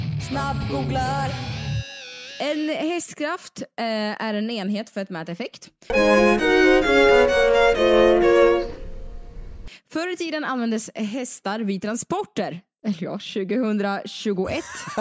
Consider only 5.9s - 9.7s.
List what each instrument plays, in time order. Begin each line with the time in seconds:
5.90 cello G#3, horn C5, violin G#5
5.97 horn D#4
6.16 horn F4
6.38 cello D#4, horn F#4 A#4, violin F#5
6.62 horn C5
6.81 cello C#4, horn G#4 C#5, violin F5
7.09 cello B3
7.27 cello A#3, horn A#4, violin F#5
7.54 violin F5
7.74 cello A3, horn F4 C5, violin D#5
8.20 cello A#3, horn A#4, violin C#5